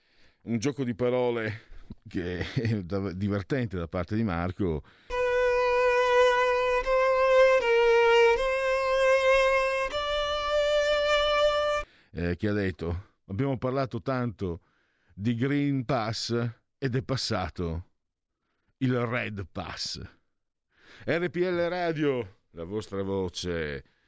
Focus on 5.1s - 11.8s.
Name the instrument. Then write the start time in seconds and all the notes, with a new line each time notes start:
violin
5.10 B4
6.84 C5
7.60 A#4
8.36 C5
9.91 D5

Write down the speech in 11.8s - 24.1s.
eh, che ha detto abbiamo parlato tanto di Green Pass ed è passato il Red Pass. RPL Radio, la vostra voce